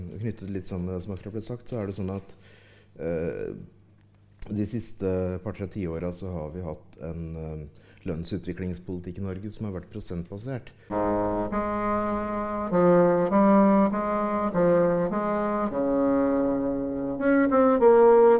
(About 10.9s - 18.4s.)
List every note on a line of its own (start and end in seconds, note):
10.90 11.49 G#2
11.51 12.70 G#3
12.70 13.29 F3
13.29 13.89 G3
13.91 14.51 G#3
14.53 15.10 F3
15.10 15.70 G#3
15.70 17.18 C#3
17.18 17.48 C#4
17.50 17.79 C4
17.79 18.39 A#3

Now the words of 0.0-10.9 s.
knytte det litt sammen med det som akkurat ble sagt, så er det sånn at eh, de siste par-tre tiåra så har vi hatt en eh, lønnsutviklingspolitikk i Norge som har vært prosentbasert.